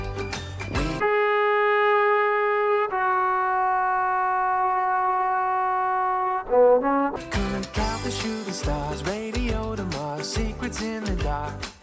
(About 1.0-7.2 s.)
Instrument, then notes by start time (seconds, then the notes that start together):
trombone
1.00 G#4
2.90 F#4
6.49 B3
6.80 C#4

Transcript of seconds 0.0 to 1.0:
We